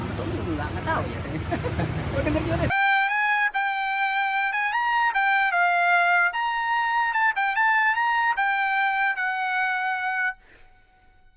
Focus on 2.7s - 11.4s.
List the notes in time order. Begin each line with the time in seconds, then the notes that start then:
2.70 G5
3.09 G#5
3.53 G5
4.52 G#5
4.72 A#5
5.14 G5
5.51 F5
6.32 A#5
7.13 A5
7.35 G5
7.55 A5
7.94 A#5
8.36 G5
9.16 F#5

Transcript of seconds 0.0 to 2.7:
betul enggak, enggak tahu ya saya. Dengar juga dari